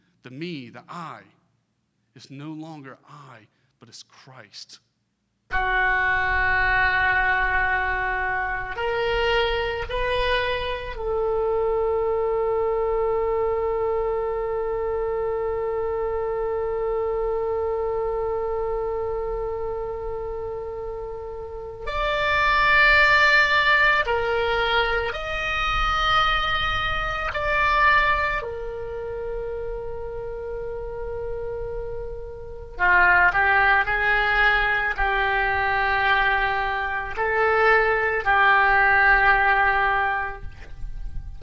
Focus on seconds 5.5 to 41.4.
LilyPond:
\new Staff \with { instrumentName = "oboe" } { \time 4/4 \tempo 4 = 55 fis'2. ais'4 | b'4 a'2.~ | a'1~ | a'2. d''4~ |
d''4 ais'4 dis''2 | d''4 ais'2.~ | ais'4 f'8 g'8 gis'4 g'4~ | g'4 a'4 g'2 | }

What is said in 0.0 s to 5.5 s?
the me, the I. It's no longer I, but it's Christ.